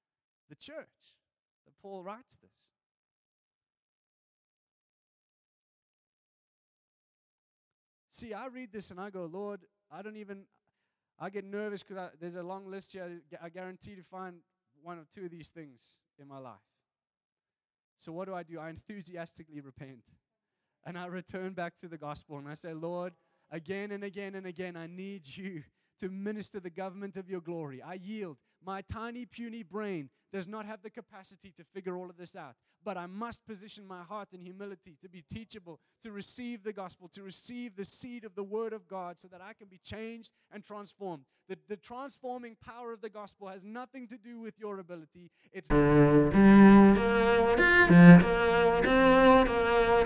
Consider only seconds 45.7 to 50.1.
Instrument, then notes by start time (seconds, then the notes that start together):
cello
45.70 D3
46.33 G3
46.96 A#3
47.58 F4
47.89 F3
48.21 A#3
48.85 C4
49.46 A#3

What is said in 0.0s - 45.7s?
the church that Paul writes this. See, I read this and I go, Lord, I don't even, I get nervous because there's a long list here. I guarantee to find one or two of these things in my life. So what do I do? I enthusiastically repent. And I return back to the gospel and I say, Lord, again and again and again, I need you to minister the government of your glory. I yield. My tiny, puny brain does not have the capacity to figure all of this out. But I must position my heart in humility to be teachable, to receive the gospel, to receive the seed of the word of God so that I can be changed and transformed. The, the transforming power of the gospel has nothing to do with your ability, it's